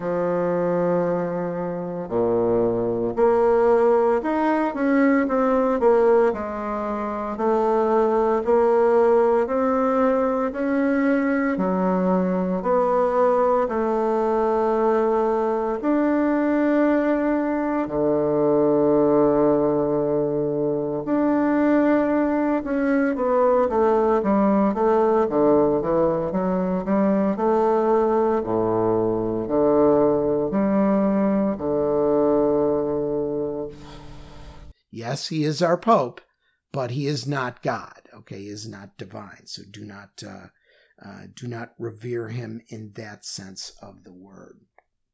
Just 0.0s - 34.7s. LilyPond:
\new Staff \with { instrumentName = "bassoon" } { \time 4/4 \tempo 4 = 57 f2 ais,4 ais4 | dis'8 cis'8 c'8 ais8 gis4 a4 | ais4 c'4 cis'4 fis4 | b4 a2 d'4~ |
d'4 d2. | d'4. cis'8 b8 a8 g8 a8 | d8 e8 fis8 g8 a4 a,4 | d4 g4 d2 | }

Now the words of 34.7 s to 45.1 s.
yes, he is our Pope, but he is not God. Okay, he is not divine. So do not uh, uh, do not revere him in that sense of the word.